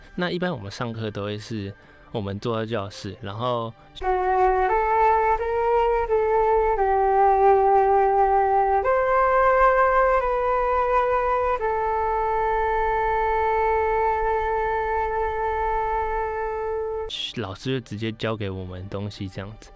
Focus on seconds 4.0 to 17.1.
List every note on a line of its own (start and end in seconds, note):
4.01 4.68 F#4
4.68 5.37 A4
5.38 6.07 A#4
6.08 6.76 A4
6.76 8.83 G4
8.83 10.20 C5
10.20 11.58 B4
11.59 17.09 A4